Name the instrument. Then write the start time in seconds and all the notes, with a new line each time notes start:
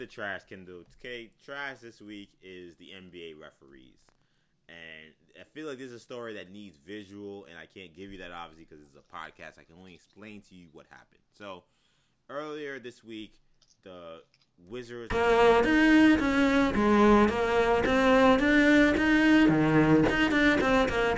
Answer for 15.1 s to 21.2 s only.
cello
15.11 A#3
15.64 D#4
16.19 C#4
16.74 G#3
17.28 A#3
17.85 C4
18.39 D4
18.97 D#4
19.48 D#3
20.09 D#4
20.31 D4
20.60 C4
20.88 A#3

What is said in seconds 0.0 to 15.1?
the trash, Kendall. Okay, trash this week is the NBA referees. And I feel like this is a story that needs visual, and I can't give you that obviously because it's a podcast. I can only explain to you what happened. So, earlier this week, the Wizards